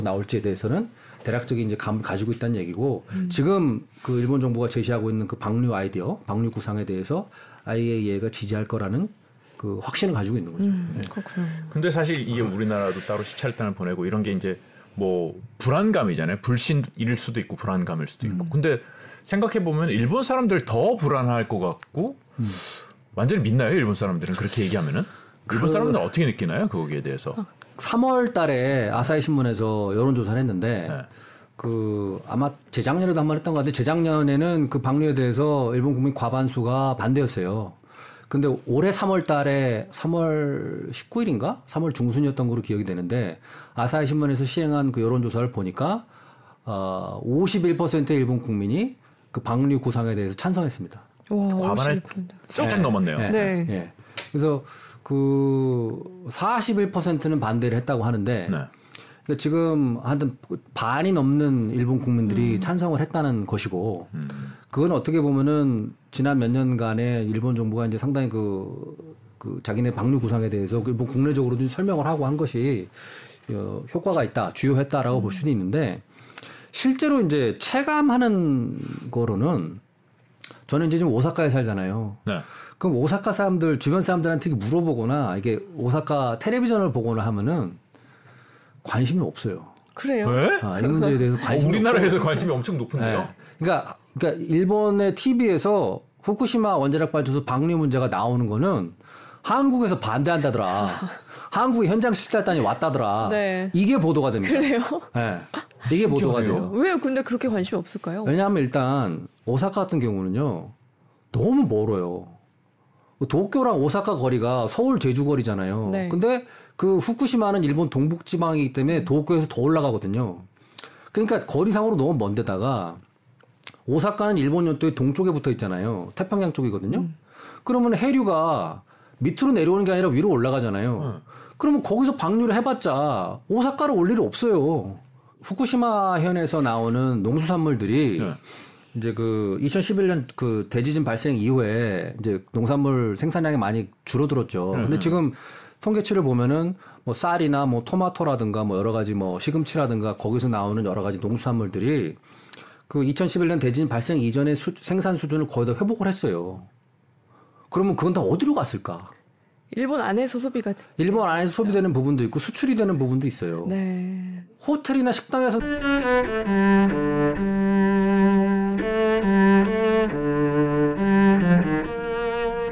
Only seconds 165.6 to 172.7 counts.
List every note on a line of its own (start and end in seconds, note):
165.60 165.82 D4
165.82 166.02 C#4
166.02 166.24 B3
166.26 166.45 A3
166.45 166.89 G3
166.91 167.35 D3
167.36 168.78 G3
168.80 169.22 A3
169.22 169.65 G3
169.65 170.09 A3
170.11 170.96 D3
170.96 171.40 G3
171.40 171.62 F3
171.62 171.84 D#3
171.84 172.72 A#3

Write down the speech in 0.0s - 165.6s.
나올지에 대해서는 대략적인 이제 감을 가지고 있다는 얘기고 지금 그 일본 정부가 제시하고 있는 그 방류 아이디어, 방류 구상에 대해서 IAEA가 지지할 거라는 그 확신을 가지고 있는 거죠. 음, 네. 그렇군요. 근데 사실 이게 우리나라도 따로 시찰단을 보내고 이런 게 이제 뭐 불안감이잖아요. 불신일 수도 있고 불안감일 수도 있고. 근데 생각해 보면 일본 사람들 더 불안할 것 같고 완전히 믿나요? 일본 사람들은 그렇게 얘기하면은 일본 사람들은 어떻게 느끼나요? 거기에 대해서. 3월 달에 아사히 신문에서 여론조사를 했는데 네. 그 아마 재작년에도 한번 했던 것 같은데 재작년에는 그 방류에 대해서 일본 국민 과반수가 반대였어요. 근데 올해 3월 달에 3월 19일인가? 3월 중순이었던 걸로 기억이 되는데 아사히 신문에서 시행한 그 여론 조사를 보니까 어 51%의 일본 국민이 그 방류 구상에 대해서 찬성했습니다. 와, 과반을 50%. 쏙 넘었네요. 네. 네. 예. 그래서 그 41%는 반대를 했다고 하는데 네. 그러니까 지금 한 반이 넘는 일본 국민들이 찬성을 했다는 것이고 그건 어떻게 보면은 지난 몇 년간에 일본 정부가 이제 상당히 그, 그 자기네 방류 구상에 대해서 그 일본 국내적으로 좀 설명을 하고 한 것이 어, 효과가 있다, 주요했다라고 볼 수는 있는데 실제로 이제 체감하는 거로는 저는 이제 지금 오사카에 살잖아요. 네. 그럼 오사카 사람들 주변 사람들한테 물어보거나 이게 오사카 텔레비전을 보거나 하면은 관심이 없어요. 그래요. 왜? 아, 이 문제에 대해서 어, 관심이 우리나라에서 관심이 엄청. 높은데요. 네. 그러니까 그러니까 일본의 TV에서 후쿠시마 원자력 발전소 방류 문제가 나오는 거는 한국에서 반대한다더라. 한국에 현장 실태단이 왔다더라. 네. 이게 보도가 됩니다. 그래요. 네. 이게 보도가. 돼요. 왜 근데 그렇게 관심이 없을까요? 왜냐하면 일단 오사카 같은 경우는요 너무 멀어요. 도쿄랑 오사카 거리가 서울 제주 거리잖아요. 네. 근데 그 후쿠시마는 일본 동북 지방이기 때문에 도쿄에서 더 올라가거든요. 그러니까 거리상으로 너무 먼데다가 오사카는 일본 연도의 동쪽에 붙어 있잖아요. 태평양 쪽이거든요. 그러면 해류가 밑으로 내려오는 게 아니라 위로 올라가잖아요. 그러면 거기서 방류를 해봤자 오사카로 올 일이 없어요. 후쿠시마 현에서 나오는 농수산물들이 네. 이제 그 2011년 그 대지진 발생 이후에 이제 농산물 생산량이 많이 줄어들었죠. 근데 지금 통계치를 보면은 뭐 쌀이나 뭐 토마토라든가 뭐 여러 가지 뭐 시금치라든가 거기서 나오는 여러 가지 농수산물들이 그 2011년 대지진 발생 이전의 수- 생산 수준을 거의 다 회복을 했어요. 그러면 그건 다 어디로 갔을까? 일본 안에서 소비가 일본 안에서 소비되는 부분도 있고 수출이 되는 부분도 있어요. 네. 호텔이나 식당에서